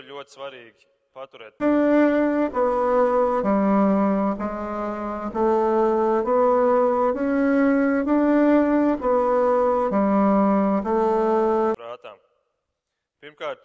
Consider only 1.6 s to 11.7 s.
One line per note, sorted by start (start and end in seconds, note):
1.60 2.50 D4
2.53 3.43 B3
3.43 4.35 G3
4.38 5.30 G#3
5.33 6.24 A3
6.24 7.13 B3
7.13 8.04 C#4
8.04 8.97 D4
9.01 9.90 B3
9.90 10.82 G3
10.83 11.75 A3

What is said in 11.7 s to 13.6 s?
prātā. Pirmkārt,